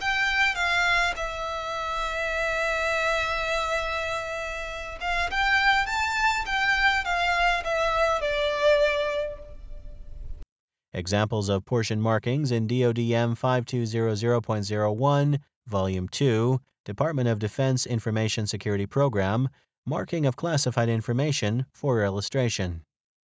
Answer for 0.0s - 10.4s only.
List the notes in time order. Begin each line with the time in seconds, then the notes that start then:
0.00 G5
0.55 F5
1.16 E5
5.00 F5
5.30 G5
5.86 A5
6.45 G5
7.04 F5
7.64 E5
8.21 D5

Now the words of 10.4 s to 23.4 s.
Examples of portion markings in DODM 5200.01, Volume 2, Department of Defense Information Security Program, Marking of Classified Information for illustration.